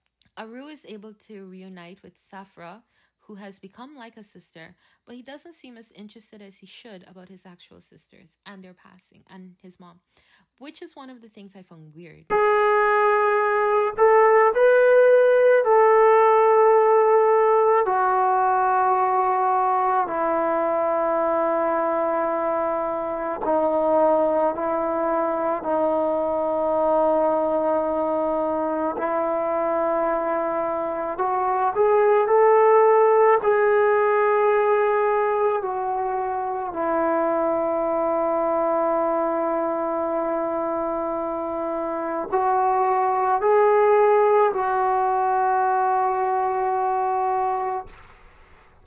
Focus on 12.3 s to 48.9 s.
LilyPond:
\new Staff \with { instrumentName = "trombone" } { \time 4/4 \tempo 4 = 54 gis'4. a'8 b'4 a'4~ | a'4 fis'2 e'4~ | e'2 dis'4 e'4 | dis'2. e'4~ |
e'4 fis'8 gis'8 a'4 gis'4~ | gis'4 fis'4 e'2~ | e'2. fis'4 | gis'4 fis'2. | }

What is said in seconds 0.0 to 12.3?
Aru is able to reunite with Safra, who has become like a sister, but he doesn't seem as interested as he should about his actual sisters and their passing and his mom, which is one of the things I found weird.